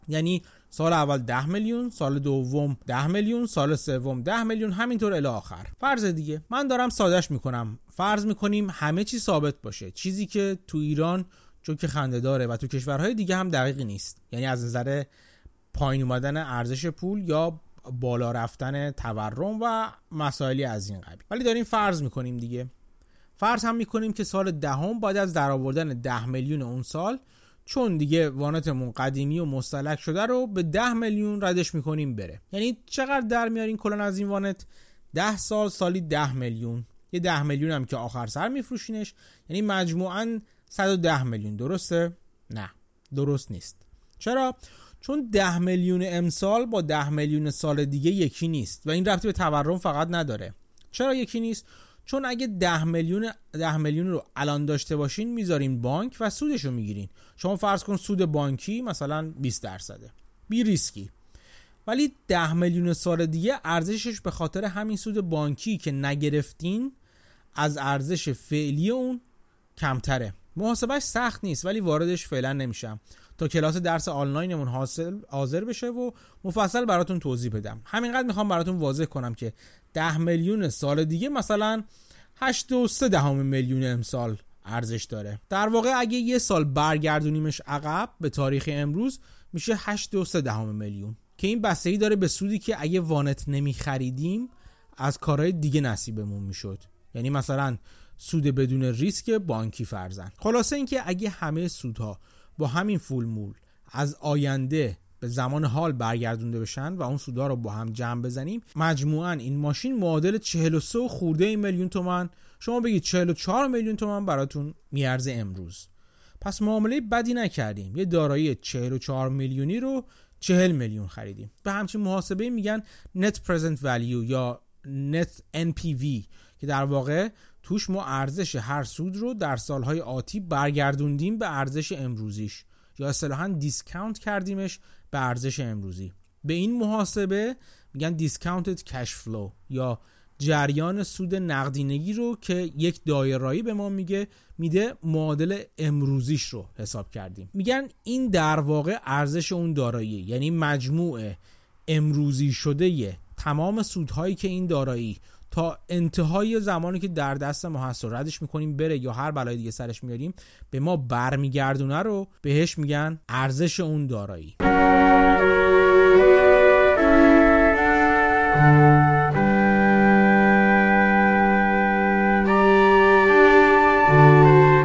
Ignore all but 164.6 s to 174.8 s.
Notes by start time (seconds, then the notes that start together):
164.60 F#3 C#4 A#4 F#5
165.37 F#4 C#5
166.17 B3 B4 D5
166.96 C#4 E4 A4 E5
167.73 D4 F#5
168.54 D3
169.33 G3 B4 G5
172.45 G4 D5 A#5
173.27 D4 A5
174.07 D3 F#4
174.44 C5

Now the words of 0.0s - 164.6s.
یعنی سال اول 10 میلیون سال دوم 10 میلیون سال سوم 10 میلیون همینطور الی آخر. فرض دیگه من دارم سادهش می‌کنم. فرض می‌کنیم همه چی ثابت باشه. چیزی که تو ایران چون که خنده داره و تو کشورهای دیگه هم دقیقی نیست. یعنی از نظر پایین اومدن ارزش پول یا بالا رفتن تورم و مسائلی از این قبیل. ولی داریم فرض می‌کنیم دیگه. فرض هم می‌کنیم که سال دهم بعد از درآوردن 10 میلیون اون سال چون دیگه وانتمون قدیمی و مستلک شده رو به 10 میلیون ردش می‌کنیم بره. یعنی چقدر در میارین کلان از این وانت؟ 10 سال سالی 10 میلیون. یه 10 میلیون هم که آخر سر میفروشینش. یعنی مجموعا 110 میلیون. درسته؟ نه درست نیست. چرا؟ چون 10 میلیون امسال با 10 میلیون سال دیگه یکی نیست و این ربطی به تورم فقط نداره. چرا یکی نیست؟ چون اگه 10 میلیون 10 میلیون رو الان داشته باشین می‌ذارین بانک و سودش رو می‌گیرین. شما فرض کن سود بانکی مثلا 20 درصده. بی ریسکی. ولی 10 میلیون سال دیگه ارزشش به خاطر همین سود بانکی که نگرفتین از ارزش فعلی اون کمتره. محاسبش سخت نیست ولی واردش فعلا نمیشم. تا کلاس درس آنلاینمون حاصل حاضر بشه و مفصل براتون توضیح بدم. همینقدر می‌خوام براتون واضح کنم که 10 میلیون سال دیگه مثلا 8.3 دهم میلیون امسال ارزش داره. در واقع اگه یه سال برگردونیمش عقب به تاریخ امروز میشه 8.3 دهم میلیون. که این بستگی داره به سودی که اگه وانت نمیخریدیم از کارهای دیگه نصیبمون می‌شد. یعنی مثلا سود بدون ریسک بانکی فرزن خلاصه اینکه اگه همه سودها با همین فول مول از آینده به زمان حال برگردونده بشن و اون سودا رو با هم جمع بزنیم مجموعا این ماشین معادل 43 خورده میلیون تومن شما بگید 44 میلیون تومن براتون میارزه امروز. پس معامله بدی نکردیم. یه دارایی 44 میلیونی رو 40 میلیون خریدیم. به همچین محاسبه میگن net present value یا net NPV که در واقع توش ما ارزش هر سود رو در سالهای آتی برگردوندیم به ارزش امروزیش. یا اصطلاحا discount کردیمش به ارزش امروزی. به این محاسبه میگن discounted cash flow یا جریان سود نقدینگی رو که یک دارایی به ما میگه میده معادل امروزیش رو حساب کردیم. میگن این در واقع ارزش اون دارایی یعنی مجموع امروزی شده تمام سودهایی که این دارایی تا انتهای زمانی که در دست ما هست و ردش می‌کنیم بره یا هر بلای دیگه سرش میاریم به ما برمیگردونه رو بهش میگن ارزش اون دارایی.